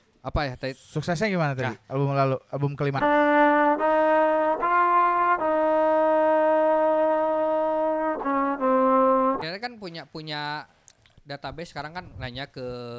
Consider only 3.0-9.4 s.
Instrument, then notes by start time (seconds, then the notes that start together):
trombone
3.00 D4
3.78 D#4
4.61 F4
5.39 D#4
8.23 C#4
8.58 C4